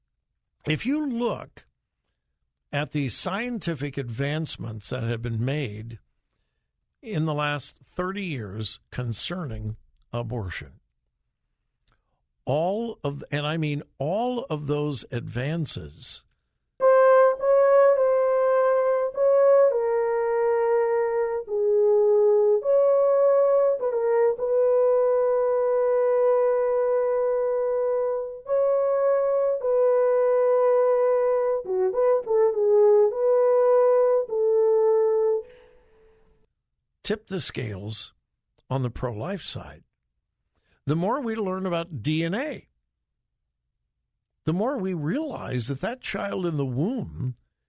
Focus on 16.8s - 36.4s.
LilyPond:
\new Staff \with { instrumentName = "horn" } { \time 4/4 \tempo 4 = 103 c''4 cis''4 c''2 | cis''4 ais'2. | gis'2 cis''2 | b'16 ais'8. b'2.~ |
b'1 | cis''2 b'2~ | b'4. fis'8 b'8 a'8 gis'4 | b'2 a'2 | }